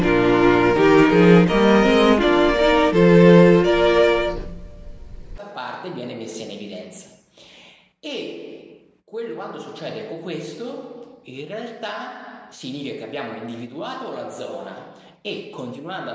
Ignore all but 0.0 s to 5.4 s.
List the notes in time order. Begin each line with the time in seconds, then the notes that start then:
0.00 A#2 D4 F4 A#4
0.75 D#3 D#4 G4
1.10 F3 G#4
1.47 G3 A#3 A#4 D#5
1.82 G#3 C4
2.17 D4 F4 D5
2.23 A#3
2.57 D#4 A#4
2.91 F3 F4 A4 C5
3.63 A#3 A#4 D5